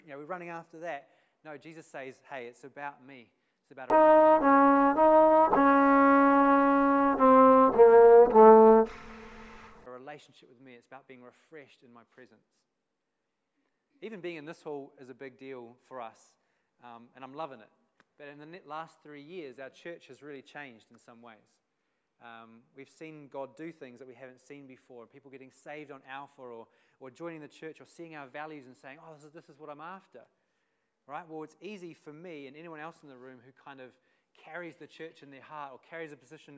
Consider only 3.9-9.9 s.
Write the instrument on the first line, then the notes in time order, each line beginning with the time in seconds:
trombone
3.90 D#4
4.40 C#4
4.95 D#4
5.54 C#4
7.17 C4
7.75 A#3
8.31 A3